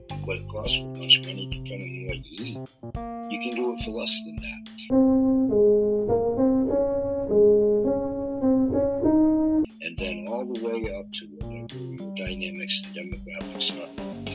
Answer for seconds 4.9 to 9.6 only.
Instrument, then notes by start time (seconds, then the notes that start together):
tuba
4.90 C4
5.49 G#3
6.08 A#3
6.37 C4
6.69 C#4
7.29 G#3
7.84 C#4
8.41 C4
8.73 C#4
9.04 D#4